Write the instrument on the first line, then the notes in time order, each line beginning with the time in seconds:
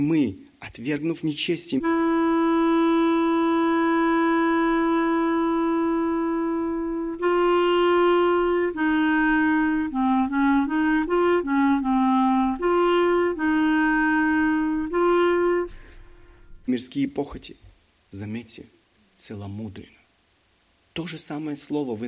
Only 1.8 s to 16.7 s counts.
clarinet
1.80 E4
7.19 F4
8.73 D#4
9.89 C4
10.28 C#4
10.66 D#4
11.07 F4
11.43 C#4
11.80 C4
12.58 F4
13.35 D#4
14.90 F4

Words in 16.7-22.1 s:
мирские похоти, заметьте, целомудренно, то же самое слово вы